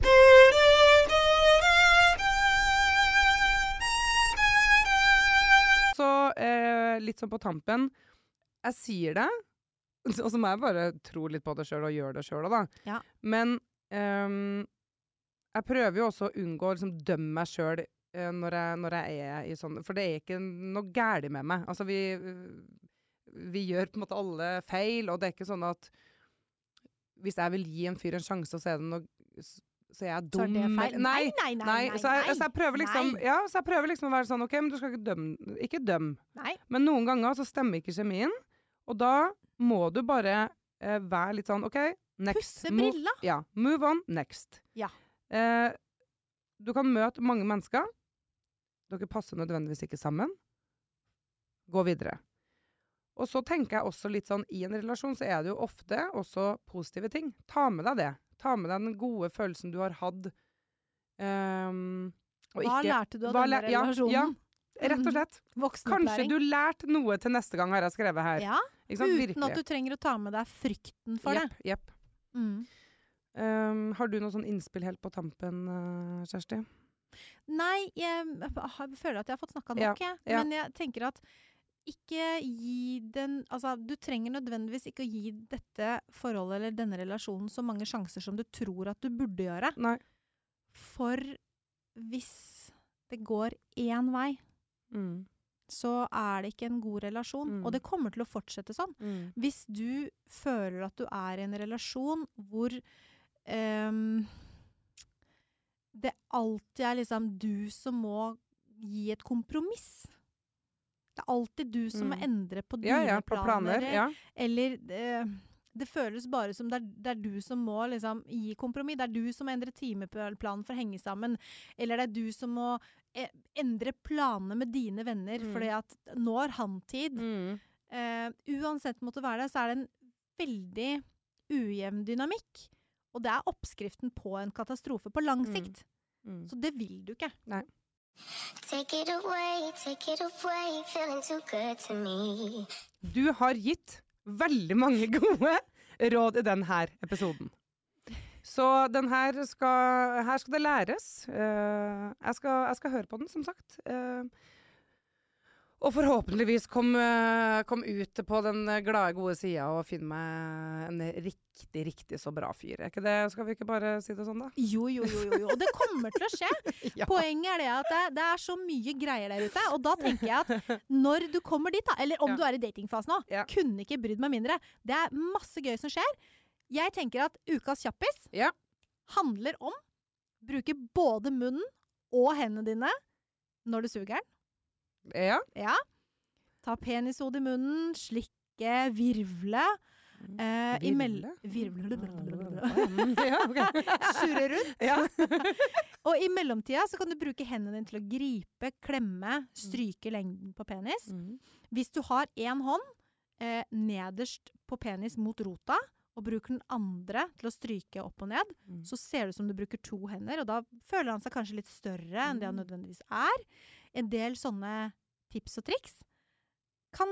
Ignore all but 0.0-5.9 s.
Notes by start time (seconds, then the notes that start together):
0.04 C5
0.51 D5
1.09 D#5
1.61 F5
2.18 G5
3.80 A#5
4.36 G#5
4.85 G5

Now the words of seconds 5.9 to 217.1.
så, eh, litt sånn på tampen, jeg sier det, og så må jeg bare tro litt på det sjøl og gjøre det sjøl òg, da. Ja. Men um, jeg prøver jo også å unngå å liksom, dømme meg sjøl når, jeg- når jeg er i sånn For det er ikke noe galt med meg. Altså, vi, vi gjør på en måte alle feil, og det er ikke sånn at hvis jeg vil gi en fyr en sjanse, så er det noe så er jeg Så er dum. det Nei, nei, nei. Nei, så, jeg, så jeg prøver liksom. Ja, så jeg prøver liksom å være sånn OK, men du skal ikke dømme Ikke døm. Men noen ganger så stemmer ikke kjemien, og da må du bare eh, være litt sånn OK, next. Pusse Move- brilla. Ja. Move on, next. Ja. Eh, du kan møte mange mennesker. Dere passer nødvendigvis ikke sammen. Gå videre. Og så tenker jeg også litt sånn, i en relasjon så er det jo ofte også positive ting. Ta med deg det. Ta med deg den gode følelsen du har hatt. Um, og Hva ikke- lærte du av denne relasjonen? ja. Rett og slett. Kanskje du lærte noe til neste gang, har jeg skrevet her. Ja, uten at du trenger å ta med deg frykten for yep, det. jepp. Mm. Um, har du noe sånn innspill helt på tampen, eh, Kjersti? Nei, jeg, jeg føler at jeg har fått snakka nok, jeg. ja. Men jeg tenker at ikke gi den Altså, du trenger nødvendigvis ikke å gi dette forholdet eller denne relasjonen så mange sjanser som du tror at du burde gjøre. Nei. For hvis det går én vei, Mm. så er det ikke en god relasjon. Mm. Og det kommer til å fortsette sånn. Mm. Hvis du føler at du er i en relasjon hvor um, det alltid er liksom du som må gi et kompromiss. Det er alltid du som må Mm. endre på dine ja, på planer. Ja. Eller eh, det føles bare som det er, det er du som må liksom gi kompromiss. Det er du som må endre timeplanen for å henge sammen. Eller det er du som må eh, endre planene med dine venner, Mm. fordi at nå har han tid. Mm. Eh, uansett måtte være det, så er det en veldig ujevn dynamikk. Og det er oppskriften på en katastrofe på lang Mm. sikt. Mm. Så det vil du ikke. Take it away, take it away, feeling too good to me. Du har gitt veldig mange gode råd i denne episoden. Så den her skal, her skal det læres. Eh, jeg, skal, jeg skal høre på den, som sagt. Eh, og forhåpentligvis kom, eh, kom ut på den glade, gode sida og finne meg en riktig, riktig så bra fyr. Er ikke det? Skal vi ikke bare si det sånn, da? Jo, jo, jo, jo, jo. Og det kommer til å skje. Ja. Poenget er det at det, det er så mye greier der ute. Og da tenker jeg at når du kommer dit, da, eller om Ja. du er i datingfasen nå, Ja. kunne ikke brydd meg mindre. Det er masse gøy som skjer. Jeg tenker at ukas kjappis Ja. handler om bruke både munnen og hendene dine når du suger den. Ja. Ja. Ta penishodet i munnen, slikke, virvle. Eh, i mell- Virvle? Virvle. ja, ok. Surre rundt. Og i mellomtida så kan du bruke hendene dine til å gripe, klemme, stryke lengden på penis. Mm. Hvis du har én hånd eh, nederst på penis mot rota, og bruker den andre til å stryke opp og ned, Mm. så ser det ut som du bruker to hender, og da føler han seg kanskje litt større enn det han nødvendigvis er. En del sånne tips og triks kan